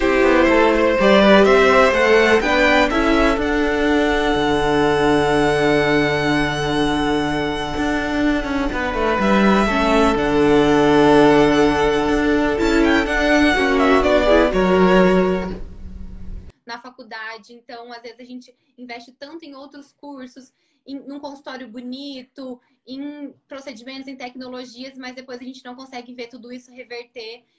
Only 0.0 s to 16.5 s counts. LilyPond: <<
  \new Staff \with { instrumentName = "violin" } { \time 4/4 \tempo 4 = 124 c''2 d''4 e''4 | fis''4 g''4 e''4 fis''4~ | fis''1~ | fis''1~ |
fis''2. e''4~ | e''4 fis''2.~ | fis''2 a''8 g''8 fis''4~ | fis''8 e''8 d''4 cis''2 | }
  \new Staff \with { instrumentName = "violin" } { \time 4/4 g'4 a'8 c''4 b'8 c''4~ | c''4 b'4 a'2~ | a'1~ | a'1~ |
a'2 b'2 | a'1~ | a'1 | fis'4. gis'8 ais'2 | }
  \new Staff \with { instrumentName = "viola" } { \time 4/4 e'2 g'2 | a'4 d'4 e'4 d'4~ | d'1~ | d'1~ |
d'1 | cis'4 d'2.~ | d'2 e'4 d'4 | cis'4 d'8 e'8 fis'2 | }
  \new Staff \with { instrumentName = "cello" } { \time 4/4 c'8 b8 a4 g4 c'4 | a4 b4 cis'4 d'4~ | d'4 d2.~ | d1 |
d'4. cis'8 b8 a8 g4 | a4 d2.~ | d4 d'4 cis'4 d'4 | ais4 b4 fis2 | }
>>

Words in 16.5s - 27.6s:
na faculdade. Então, às vezes, a gente investe tanto em outros cursos, em num consultório bonito, em procedimentos, em tecnologias, mas depois a gente não consegue ver tudo isso reverter.